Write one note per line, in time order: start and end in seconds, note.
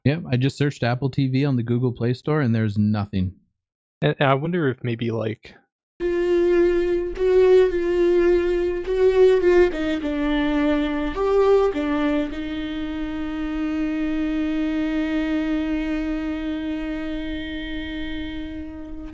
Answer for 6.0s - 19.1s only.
6.00 7.14 F4
7.16 7.70 F#4
7.70 8.84 F4
8.85 9.41 F#4
9.41 9.69 F4
9.72 10.01 D#4
10.01 11.14 D4
11.14 11.71 G4
11.73 12.30 D4
12.31 19.13 D#4